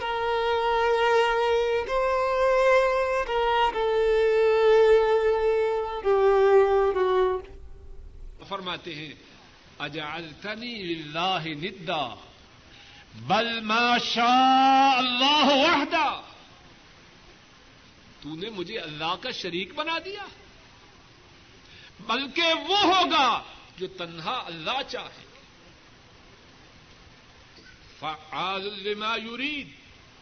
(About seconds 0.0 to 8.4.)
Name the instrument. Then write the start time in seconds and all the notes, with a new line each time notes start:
violin
0.00 A#4
1.87 C5
3.26 A#4
3.73 A4
6.02 G4
6.94 F#4